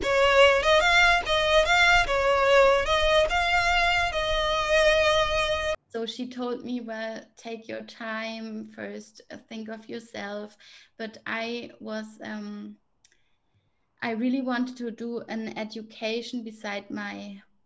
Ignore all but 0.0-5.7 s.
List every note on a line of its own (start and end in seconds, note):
0.02 0.62 C#5
0.62 0.80 D#5
0.80 1.21 F5
1.26 1.65 D#5
1.65 2.06 F5
2.07 2.85 C#5
2.85 3.26 D#5
3.29 4.12 F5
4.12 5.75 D#5